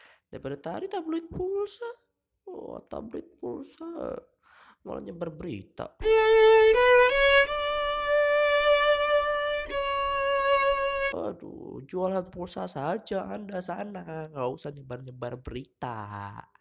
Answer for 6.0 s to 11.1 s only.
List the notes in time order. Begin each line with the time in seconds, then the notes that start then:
6.03 A4
6.74 B4
7.09 C#5
7.46 D5
9.70 C#5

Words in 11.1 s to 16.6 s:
Aduh jualan pulsa saja anda sana. Nggak usah nyebar nyebar berita.